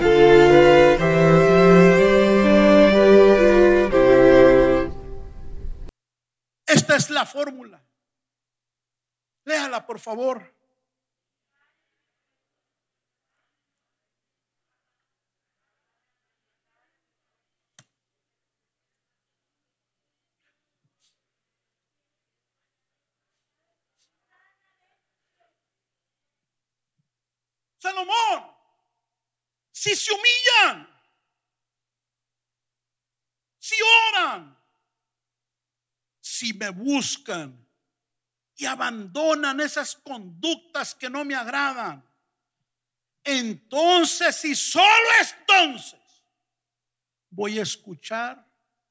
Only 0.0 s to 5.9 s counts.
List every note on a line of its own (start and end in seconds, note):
0.00 0.97 D3
0.00 0.97 F4
0.00 0.50 A4
0.00 0.97 F5
0.50 0.97 B4
0.97 1.45 E3
0.97 2.43 G4
0.97 2.91 C5
0.97 1.97 E5
1.48 1.96 F3
1.98 3.90 G3
1.98 3.90 D5
2.43 2.90 D4
2.90 3.38 G4
2.90 3.90 B4
3.38 3.87 F4
3.90 4.86 C3
3.90 4.89 E4
3.90 4.87 G4
3.90 4.87 C5